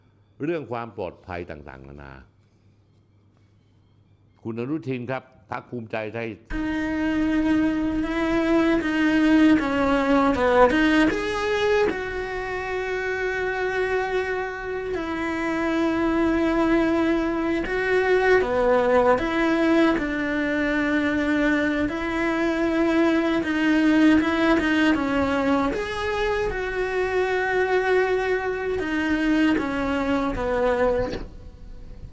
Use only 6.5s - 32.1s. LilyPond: \new Staff \with { instrumentName = "cello" } { \time 4/4 \tempo 4 = 78 dis'2 e'4 dis'4 | cis'4 b8 dis'8 gis'4 fis'4~ | fis'2. e'4~ | e'2~ e'8 fis'4 b8~ |
b8 e'4 d'2~ d'8 | e'2 dis'4 e'8 dis'8 | cis'4 gis'4 fis'2~ | fis'4 dis'4 cis'4 b4 | }